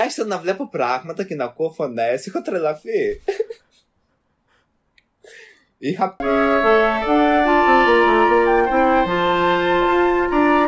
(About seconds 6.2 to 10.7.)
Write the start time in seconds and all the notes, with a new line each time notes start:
6.20 C#4 G#4 C#5 E5
6.61 A3 A4
7.01 D4 D5 F#5
7.44 F4 A5
7.66 C4
7.85 A#3 A#5
8.06 A3
8.28 A#3
8.46 G5
8.65 C4 E4 C5
9.04 F3 F4 A5
9.86 F4
10.29 D4 D5 A#5